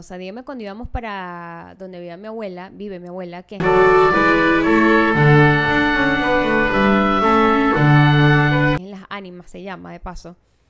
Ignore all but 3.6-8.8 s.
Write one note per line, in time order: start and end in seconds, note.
3.60 4.12 F#3
3.60 4.12 F#4
3.60 4.12 A4
3.60 4.62 D5
4.12 4.65 G#3
4.12 5.16 E4
4.12 4.64 B4
4.62 5.14 A3
4.62 6.19 A4
4.62 5.13 C#5
5.14 5.66 D3
5.14 7.22 D4
5.14 6.70 F#5
5.69 5.93 D4
5.93 6.19 C#4
6.19 6.43 B3
6.19 7.22 B4
6.43 6.69 A3
6.72 7.20 G3
6.72 7.74 E5
7.20 7.72 A3
7.20 7.74 C#4
7.20 8.51 A4
7.74 8.77 D3
7.74 8.77 D4
7.74 8.77 F#5
8.51 8.77 B4